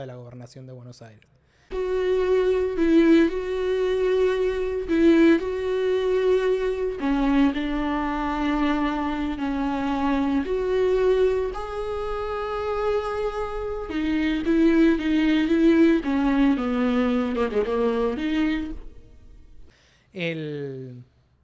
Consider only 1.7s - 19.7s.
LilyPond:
\new Staff \with { instrumentName = "viola" } { \time 4/4 \tempo 4 = 113 fis'2 e'4 fis'4~ | fis'2 e'4 fis'4~ | fis'2 cis'4 d'4~ | d'2~ d'8 cis'4.~ |
cis'8 fis'2 gis'4.~ | gis'2. dis'4 | e'4 dis'4 e'4 cis'4 | b4. ais16 gis16 ais4 dis'4 | }